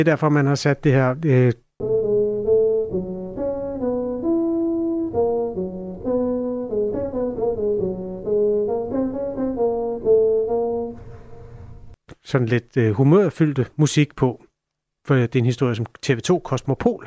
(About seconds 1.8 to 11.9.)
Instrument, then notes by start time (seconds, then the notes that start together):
tuba
1.80 A3
2.02 G#3
2.44 A3
2.91 F#3
3.36 C#4
3.80 B3
4.22 E4
5.13 A#3
5.55 F#3
6.04 B3
6.69 G#3
6.93 C#4
7.13 B3
7.36 A#3
7.56 G#3
7.79 F#3
8.24 G#3
8.67 A#3
8.91 C4
9.13 C#4
9.36 C4
9.56 A#3
10.04 A3
10.47 A#3